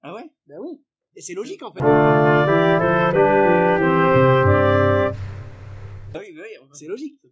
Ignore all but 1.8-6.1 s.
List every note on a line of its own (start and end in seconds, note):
1.80 2.46 D3
1.80 2.46 A3
1.80 2.46 F4
1.80 2.79 D5
2.46 2.80 E3
2.46 3.13 E4
2.46 2.79 G4
2.79 3.13 F3
2.79 3.13 A4
2.79 3.12 C5
3.12 3.44 G3
3.12 3.80 D4
3.12 5.15 G4
3.12 3.78 B4
3.44 3.76 F3
3.76 4.09 E3
3.76 5.14 C4
3.76 4.45 C5
4.14 4.42 C3
4.42 5.09 G2
4.42 5.12 D5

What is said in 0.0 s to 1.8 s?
Ah ouais? Ben oui. Et c'est logique, en fait.